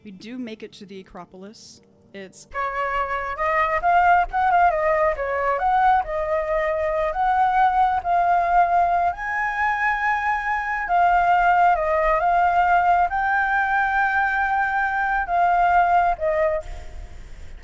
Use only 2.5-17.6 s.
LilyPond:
\new Staff \with { instrumentName = "flute" } { \time 4/4 \tempo 4 = 136 cis''2 dis''4 f''4 | fis''8 f''8 dis''4 cis''4 fis''4 | dis''2~ dis''8 fis''4.~ | fis''8 f''2~ f''8 gis''4~ |
gis''2. f''4~ | f''4 dis''4 f''2 | g''1~ | g''4 f''2 dis''4 | }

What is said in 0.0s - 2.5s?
we do make it to the Acropolis. It's